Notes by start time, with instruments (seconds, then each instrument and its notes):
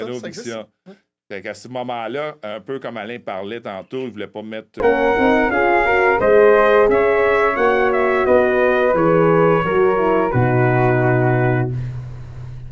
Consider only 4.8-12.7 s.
4.80 tuba A#3, horn C#4, flute A#4, trumpet F#5
5.14 tuba C4, horn D#4
5.49 tuba C#4, horn F4, flute G#4, trumpet F5
5.85 horn F#4, flute A#4
6.16 tuba G#3, horn G#4, flute C5, trumpet D#5
6.88 tuba C#4, flute C#5, trumpet E5
7.55 tuba A#3, horn F#4, trumpet F#5
7.92 trumpet E5
8.26 tuba B3, flute B4, trumpet D#5
8.93 tuba E3, horn G#4, trumpet C#5
9.63 tuba F#3, horn F#4, flute A#4
9.97 horn E4
10.30 tuba B2, horn D#4, flute F#4, trumpet B4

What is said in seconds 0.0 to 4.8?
rénoviction. Fait qu'à ce moment-là, un peu comme Alain parlait tantôt, il ne voulait pas mettre